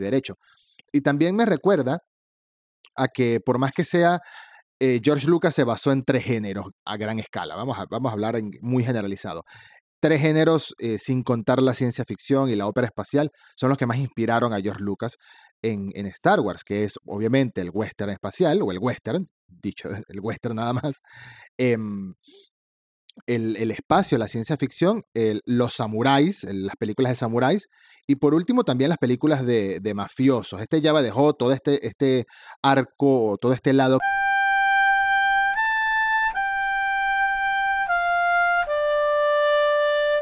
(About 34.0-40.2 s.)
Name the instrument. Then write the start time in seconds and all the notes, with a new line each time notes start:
clarinet
34.00 G5
35.54 A5
36.33 G5
37.87 F5
38.66 D5